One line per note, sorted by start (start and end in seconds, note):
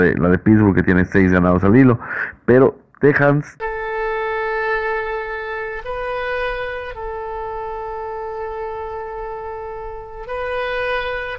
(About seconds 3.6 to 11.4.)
3.60 5.82 A4
5.84 6.94 B4
6.94 10.27 A4
10.27 11.38 B4